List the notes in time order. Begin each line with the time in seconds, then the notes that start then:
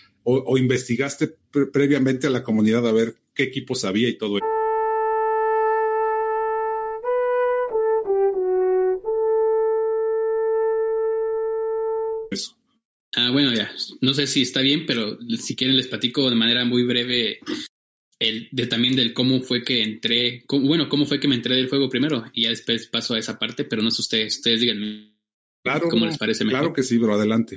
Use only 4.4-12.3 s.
4.40 A4
7.03 B4
7.71 A4
8.05 G4
8.33 F#4
9.04 A4